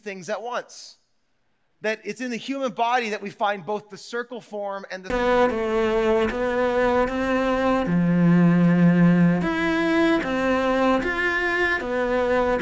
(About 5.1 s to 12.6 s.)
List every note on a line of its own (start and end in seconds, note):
5.10 5.49 B3
5.50 6.29 A3
6.30 7.08 B3
7.08 7.86 C4
7.86 9.41 F3
9.41 10.20 E4
10.23 11.02 C4
11.03 11.80 F4
11.80 12.59 B3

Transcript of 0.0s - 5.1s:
things at once that it's in the human body that we find both the circle form and the